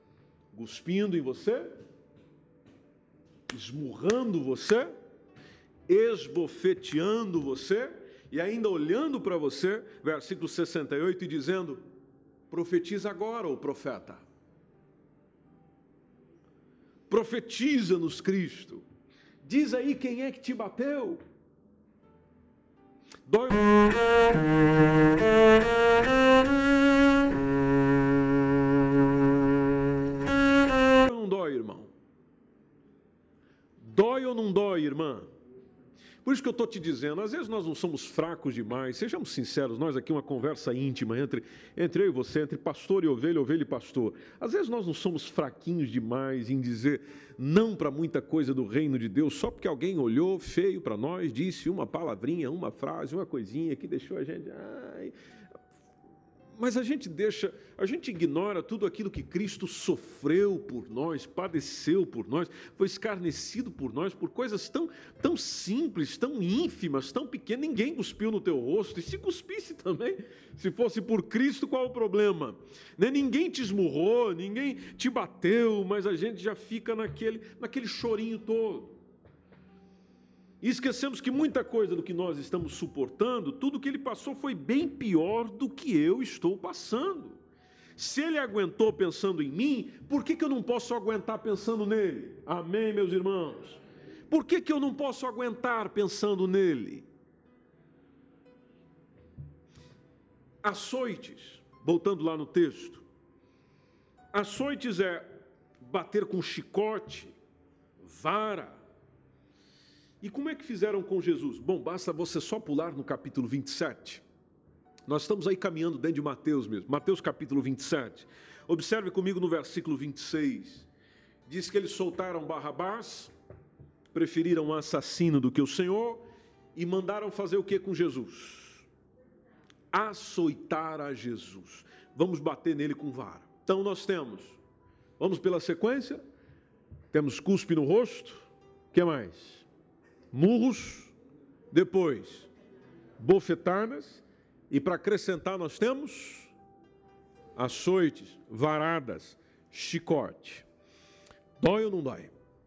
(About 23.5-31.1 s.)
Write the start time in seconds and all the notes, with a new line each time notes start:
23.50 G#3
23.91 A#3
24.34 D#3
25.19 A3
25.61 A#3
26.05 C4
26.45 C#4
27.33 C#3
30.27 C#4
30.69 C4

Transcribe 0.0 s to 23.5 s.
cuspindo em você, esmurrando você, esbofeteando você e ainda olhando para você, versículo 68, e dizendo: profetiza agora, o profeta profetiza-nos Cristo. Diz aí quem é que te bateu. Dói